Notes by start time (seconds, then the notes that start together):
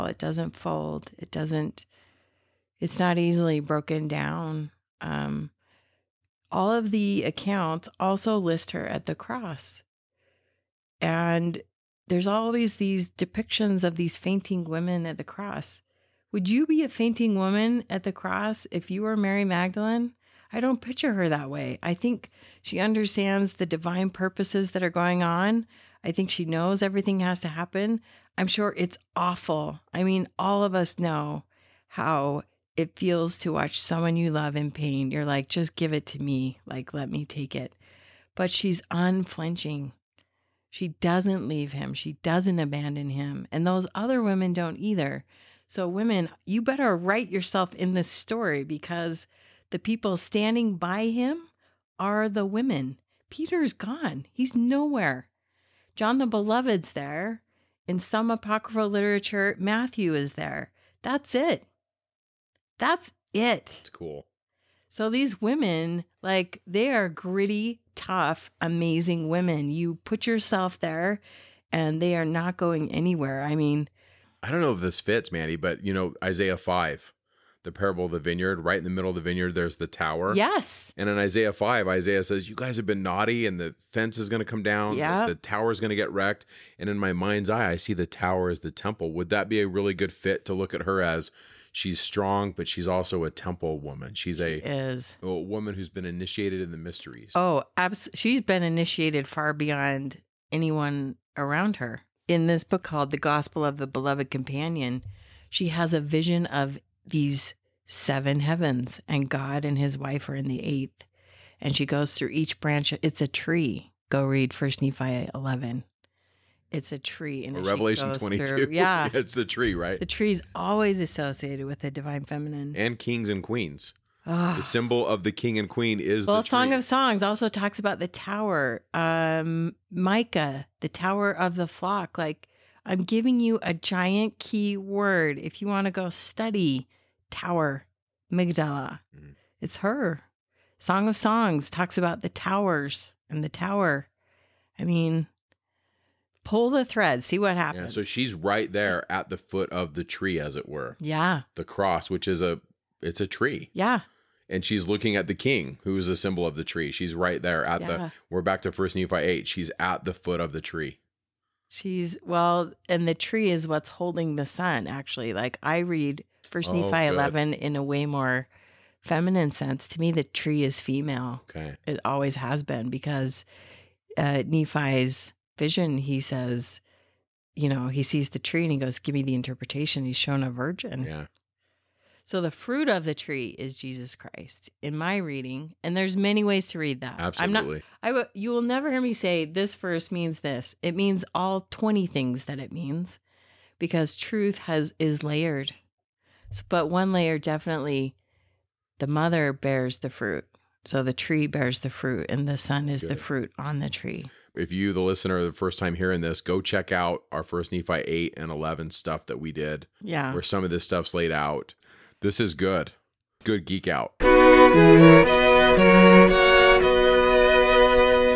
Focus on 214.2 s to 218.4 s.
214.22 B3 D#4 F#4 B4
214.72 E3 E4 G#4
214.98 A#4 C#5
215.22 B3 F#4 B4 D#5
215.76 F#3 A#4 C#5
216.28 A#3 C#5 F#5
216.81 B3 B4 D#5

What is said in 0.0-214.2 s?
It doesn't fold. It doesn't. It's not easily broken down. Um, all of the accounts also list her at the cross, and there's always these depictions of these fainting women at the cross. Would you be a fainting woman at the cross if you were Mary Magdalene? I don't picture her that way. I think she understands the divine purposes that are going on. I think she knows everything has to happen. I'm sure it's awful. I mean, all of us know how it feels to watch someone you love in pain. You're like, just give it to me. Like, let me take it. But she's unflinching. She doesn't leave him. She doesn't abandon him. And those other women don't either. So, women, you better write yourself in this story because the people standing by him are the women. Peter's gone, he's nowhere. John the Beloved's there. In some apocryphal literature, Matthew is there. That's it. That's it. It's cool. So these women, like, they are gritty, tough, amazing women. You put yourself there and they are not going anywhere. I mean, I don't know if this fits, Mandy, but you know Isaiah five, the parable of the vineyard. Right in the middle of the vineyard, there's the tower. yes. And in Isaiah 5, Isaiah says, You guys have been naughty, and the fence is going to come down. Yeah. The, the tower is going to get wrecked. And in my mind's eye, I see the tower as the temple. Would that be a really good fit to look at her as she's strong, but she's also a temple woman? She's a, Is. a woman who's been initiated in the mysteries. Oh, abs- she's been initiated far beyond anyone around her. In this book called The Gospel of the Beloved Companion, she has a vision of these seven heavens, and God and his wife are in the eighth. And she goes through each branch. It's a tree. Go read First Nephi 11. It's a tree. And Revelation goes 22. through- yeah. it's the tree, right? The tree's always associated with the divine feminine. and kings and queens. Ah. The symbol of the king and queen is Well, the Song of Songs also talks about the tower. Um, Micah, the tower of the flock. Like, I'm giving you a giant key word. If you want to go study tower, Migdala, Mhm. it's her. Song of Songs talks about the towers and the tower. I mean, pull the thread, see what yeah, happens. so she's right there at the foot of the tree, as it were. yeah, The cross, which is a it's a tree. yeah, and she's looking at the king who is a symbol of the tree she's right there at Yeah. the we're back to first nephi 8 she's at the foot of the tree She's well, and the tree is what's holding the sun. Actually, like I read First Oh, Nephi good. eleven in a way more feminine sense. To me, the tree is female. Okay. It always has been because uh, Nephi's vision, he says, you know, he sees the tree and he goes, Give me the interpretation. He's shown a virgin. Yeah. So the fruit of the tree is Jesus Christ in my reading. And there's many ways to read that. Absolutely. I'm not. I will you will never hear me say this verse means this. It means all 20 things that it means because truth has is layered. S- But one layer definitely the mother bears the fruit. So the tree bears the fruit and the son is the fruit on the tree. if you, the listener, are the first time hearing this, go check out our first Nephi 8 and 11 stuff that we did, Yeah. where some of this stuff's laid out. This is good. Good geek out.